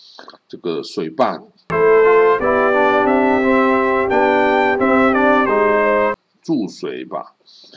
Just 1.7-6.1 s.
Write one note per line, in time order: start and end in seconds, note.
1.70 2.39 A3
1.70 2.04 E4
1.70 2.39 A4
1.70 2.39 C5
2.04 2.38 F4
2.39 3.04 B3
2.39 2.73 E4
2.39 5.80 G4
2.39 3.06 D5
2.73 3.41 D4
3.04 4.07 C4
3.04 4.08 E5
3.42 4.09 C4
4.09 4.78 B3
4.09 4.77 D4
4.09 4.78 G5
4.78 5.12 C4
4.78 5.46 C4
4.78 5.13 E5
5.12 5.46 D4
5.12 5.46 D5
5.46 6.14 G#3
5.46 6.14 D#4
5.46 6.14 C5
5.82 6.14 C5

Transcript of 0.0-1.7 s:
这个水坝